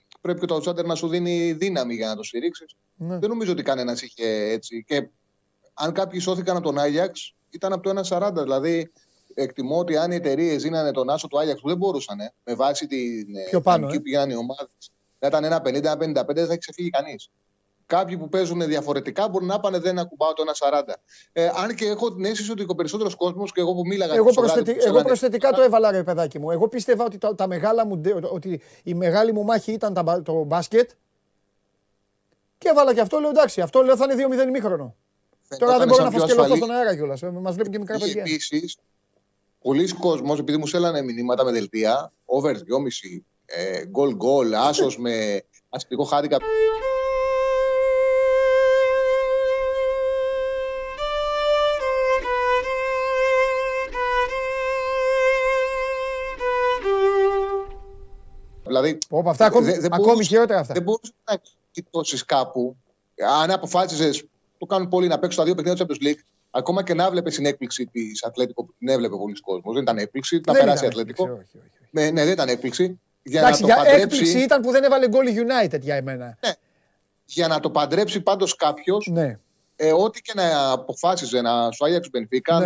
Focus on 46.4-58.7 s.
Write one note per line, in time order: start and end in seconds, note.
46.40 46.81 A4
46.81 50.97 C5
50.97 51.79 D5
51.79 52.21 C5
52.23 52.63 B4
52.63 53.88 C5
53.93 54.28 B4
54.28 56.37 C5
56.38 56.80 B4
56.83 57.66 G4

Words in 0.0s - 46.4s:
πρέπει και το outsider να σου δίνει δύναμη για να το στηρίξεις. Ναι. Δεν νομίζω ότι κανένας είχε έτσι. Και αν κάποιοι σώθηκαν από τον Άγιαξ, ήταν από το 1,40. Δηλαδή, εκτιμώ ότι αν οι εταιρείες δίνανε τον άσο του Άγιαξ που δεν μπορούσαν, με βάση την Πιο πάνω, ε. που πήγαιναν οι ομάδες, να ήταν ένα 50-55, δεν θα έχει ξεφύγει κανείς. Κάποιοι που παίζουν διαφορετικά μπορεί να πάνε δεν ακουμπάω το 1,40. Ε, αν και έχω την αίσθηση ότι ο περισσότερος κόσμος και εγώ που μίλαγα. Εγώ, προσθετι... εγώ προσθετικά το έβαλα, ρε παιδάκι μου. Εγώ πίστευα ότι, τα, τα μεγάλα μου, ότι η μεγάλη μου μάχη ήταν τα, το μπάσκετ. Και έβαλα και αυτό, λέω εντάξει, αυτό λέω θα είναι 2-0 ημίχρονο. Τώρα δεν μπορώ να φασκελωθώ στον αέρα κιόλας. Ε, Μας βλέπουν και μικρά παιδιά. Επίσης, πολλοί κόσμοι, επειδή μου στέλνανε μηνύματα με δελτία, over 2,5 γκολ γκολ, άσος με αστικό χάρηκα.